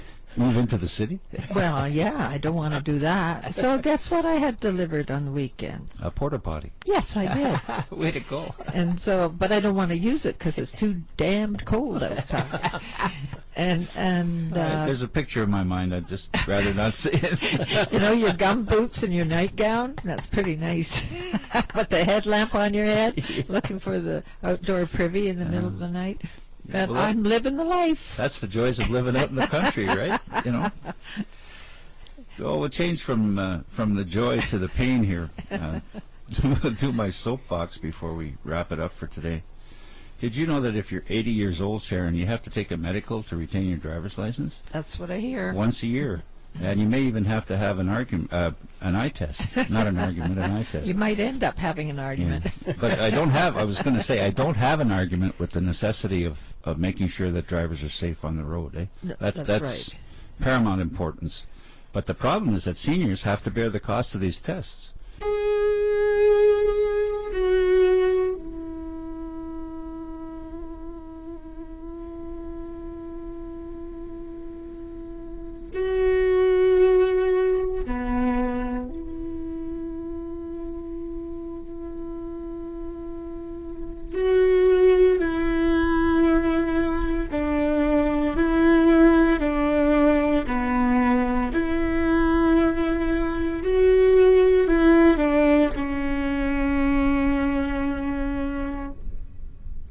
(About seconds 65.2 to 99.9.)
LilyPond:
\new Staff \with { instrumentName = "viola" } { \time 4/4 \tempo 4 = 57 gis'2 fis'4 e'4~ | e'1~ | e'2 fis'2 | b4 e'2.~ |
e'2 fis'4 e'4~ | e'4 d'4 e'4 d'4 | b4 e'2 fis'4 | e'8 d'8 cis'2. | }